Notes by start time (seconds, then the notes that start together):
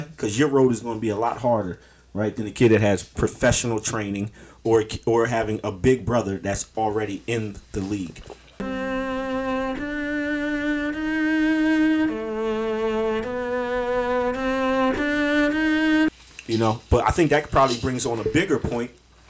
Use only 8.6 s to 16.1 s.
8.60 C4
9.78 D4
10.93 D#4
12.08 A3
13.23 B3
14.34 C4
14.97 D4
15.52 D#4